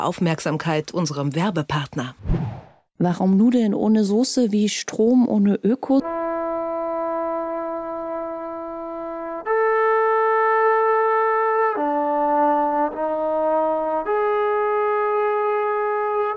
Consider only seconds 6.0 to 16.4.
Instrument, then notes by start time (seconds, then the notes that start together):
trombone
6.00 E4
9.45 A4
11.76 D4
12.92 D#4
14.05 G#4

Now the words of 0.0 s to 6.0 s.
Aufmerksamkeit unserem Werbepartner. Warum Nudeln ohne Soße wie Strom ohne Öko